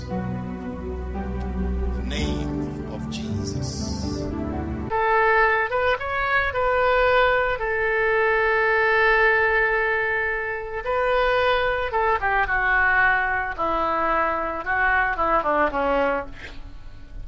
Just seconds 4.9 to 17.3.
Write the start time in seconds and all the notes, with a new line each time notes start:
4.90 A4
5.70 B4
5.99 C#5
6.53 B4
7.59 A4
10.84 B4
11.91 A4
12.20 G4
12.47 F#4
13.57 E4
14.64 F#4
15.16 E4
15.43 D4
15.71 C#4